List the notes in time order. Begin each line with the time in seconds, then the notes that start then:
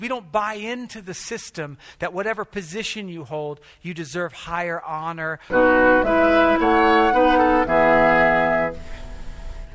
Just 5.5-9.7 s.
5.50 B2 D#4 F#4 B4
6.02 G#3 E4 B4 E5
6.59 A3 C#5 F#5
7.11 B3 D#4 B4
7.38 A4
7.64 E3 B3 G#4 E5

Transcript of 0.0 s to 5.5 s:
we don't buy into the system that whatever position you hold, you deserve higher honor